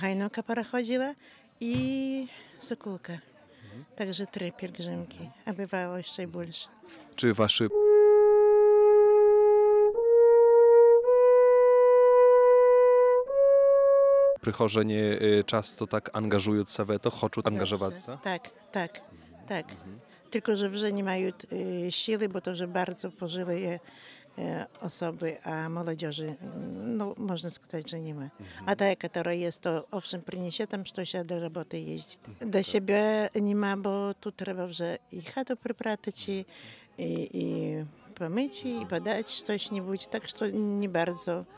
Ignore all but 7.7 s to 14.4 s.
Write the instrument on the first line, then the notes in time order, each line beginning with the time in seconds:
horn
7.70 G#4
9.94 A#4
11.03 B4
13.26 C#5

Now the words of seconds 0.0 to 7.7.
hajnoka para chodziła i sokulka. Także trzy pielgrzymki, a bywało jeszcze i больше. Czy wasze